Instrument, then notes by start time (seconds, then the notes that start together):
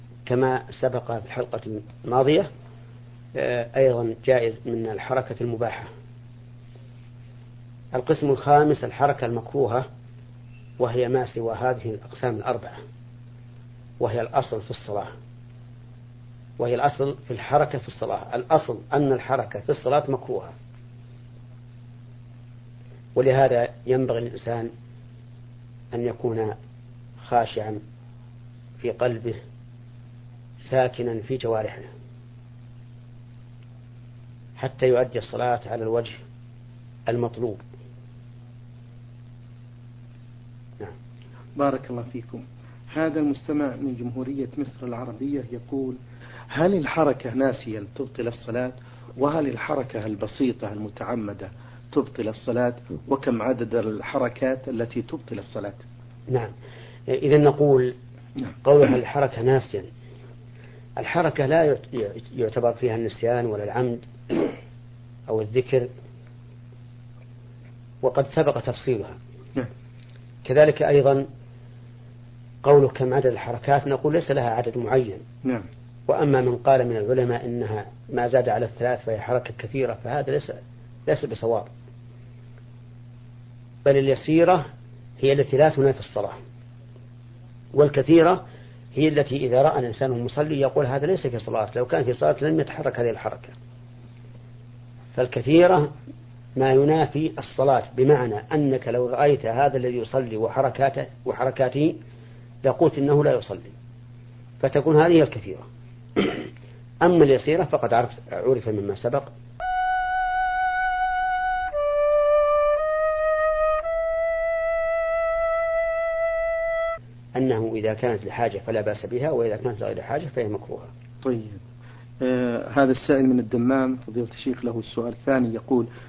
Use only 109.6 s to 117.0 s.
flute
109.60 F#5
111.71 D5
112.76 D#5
113.82 E5